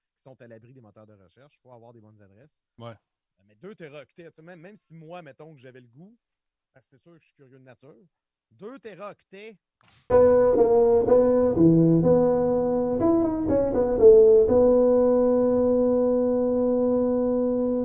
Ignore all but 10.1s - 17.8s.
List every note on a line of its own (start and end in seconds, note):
10.10 10.56 B3
10.56 11.05 A#3
11.07 11.55 B3
11.56 12.02 E3
12.02 12.99 B3
12.99 13.23 E4
13.23 13.47 D#4
13.48 13.73 C#4
13.73 13.98 B3
13.98 14.47 A3
14.48 17.84 B3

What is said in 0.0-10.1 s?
qui sont à l'abri des moteurs de recherche. Il faut avoir des bonnes adresses. Ouais. Mais 2 téraoctets, tu sais, même, même si moi, mettons que j'avais le goût, parce que c'est sûr que je suis curieux de nature, 2 téraoctets,